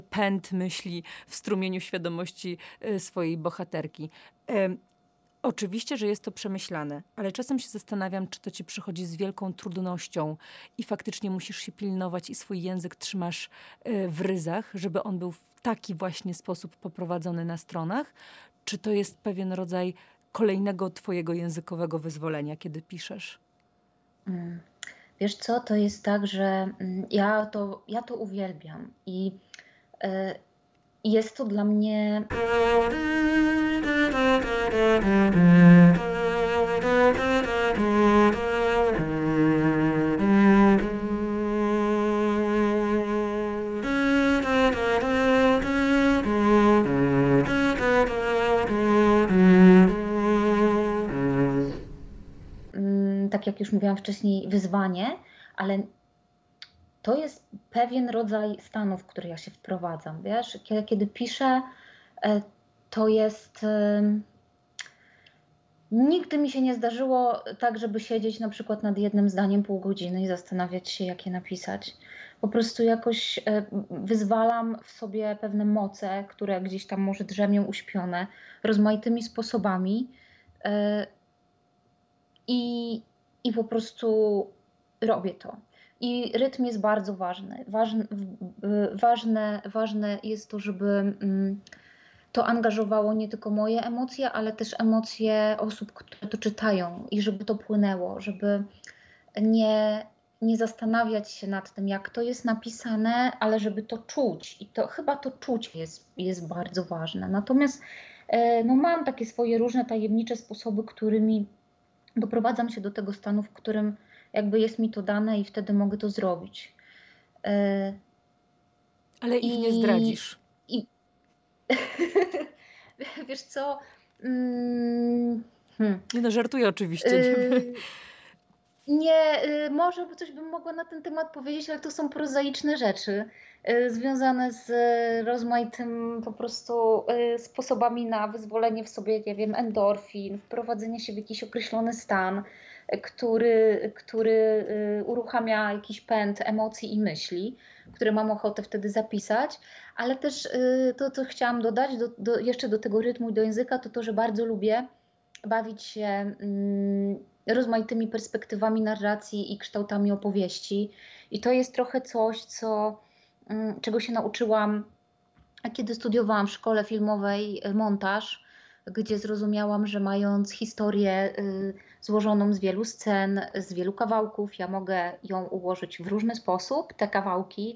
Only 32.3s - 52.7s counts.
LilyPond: \new Staff \with { instrumentName = "cello" } { \time 4/4 \tempo 4 = 99 ais4 dis'4. d'8 c'8 ais8 | a8 g8 f4 ais4. b8 | c'8 ais8 gis4 ais4 dis4~ | dis4 g4 gis2~ |
gis2. cis'4 | c'8 ais8 c'4 cis'4 gis4 | cis4 cis'8 b8 ais4 gis4 | fis4 gis2 cis4 | }